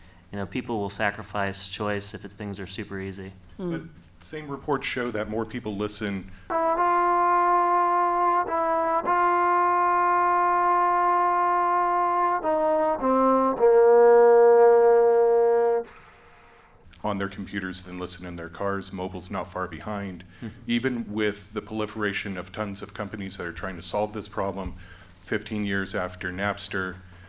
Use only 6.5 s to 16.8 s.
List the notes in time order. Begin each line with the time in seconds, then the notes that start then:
6.50 E4
6.76 F4
8.47 E4
9.05 F4
12.42 D#4
13.00 C4
13.58 A#3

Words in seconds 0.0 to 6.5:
You know, people will sacrifice choice if it, things are super easy. But same reports show that more people listen